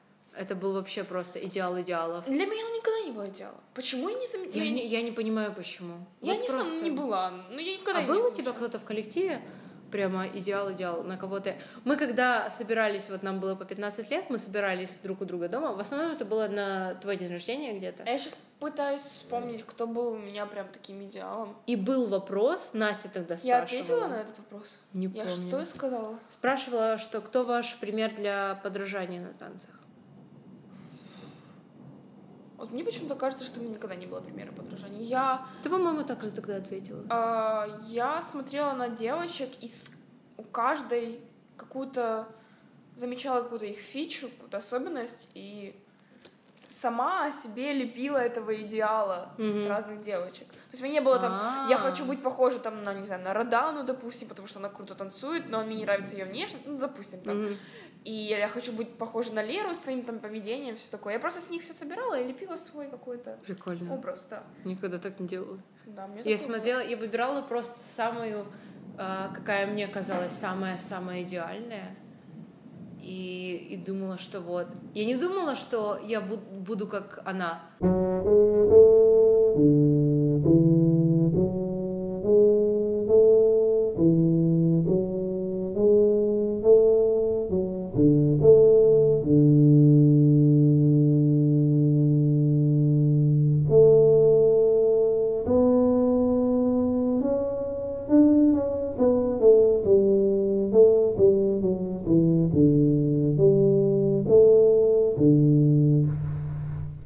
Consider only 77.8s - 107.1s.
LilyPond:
\new Staff \with { instrumentName = "tuba" } { \time 4/4 \tempo 4 = 68 fis8 gis8 a4 d4 e4 | fis4 gis4 a4 e4 | fis4 gis4 a4 fis8 d8 | a4 d2.~ |
d2 a2 | b2 cis'4 d'8 cis'8 | b8 a8 g4 a8 g8 fis8 e8 | d4 g4 a4 d4 | }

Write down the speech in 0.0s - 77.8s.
Это был вообще просто идеал идеалов. Для меня она никогда не была идеала. Почему я не заметила? Я не, я не понимаю, почему. Я Вот не просто. не была. Ну, я никогда А не был у замечала. тебя кто-то в коллективе? Прямо идеал-идеал на кого-то. Мы когда собирались, вот нам было по 15 лет, мы собирались друг у друга дома. В основном это было на твой день рождения где-то. А я сейчас пытаюсь вспомнить, кто был у меня прям таким идеалом. И был вопрос, Настя тогда Я спрашивала. ответила на этот вопрос? Не Я помню. что и сказала? Спрашивала, что кто ваш пример для подражания на танцах? Вот мне почему-то кажется, что у меня никогда не было примера подражания. Я, Ты, по-моему, так же тогда ответила. а, я смотрела на девочек, и с- у каждой какую-то... Замечала какую-то их фичу, какую-то особенность, и сама себе лепила этого идеала с Мгм. разных девочек. То есть у меня не было там, я А. хочу быть похожа там на, не знаю, на Родану, допустим, потому что она круто танцует, но мне не нравится ее внешность, ну, допустим, там. Мгм. И я хочу быть похожа на Леру своим там поведением, все такое. Я просто с них все собирала и лепила свой какой-то Прикольно. образ, да. Никогда так не делала. Да, мне Я смотрела и выбирала просто самую, а, какая мне казалась самая-самая идеальная. И, и думала, что вот. Я не думала, что я бу- буду как она,